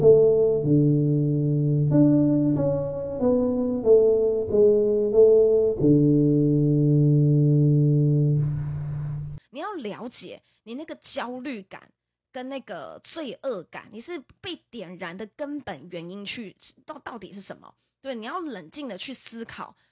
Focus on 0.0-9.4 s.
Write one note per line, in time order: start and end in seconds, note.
0.00 0.63 A3
0.63 1.91 D3
1.91 2.55 D4
2.55 3.20 C#4
3.20 3.83 B3
3.83 4.48 A3
4.50 5.12 G#3
5.12 5.77 A3
5.80 8.38 D3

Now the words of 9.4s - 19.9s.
你要了解你那个焦虑感跟那个罪恶感，你是被点燃的根本原因去到到底是什么？对，你要冷静的去思考。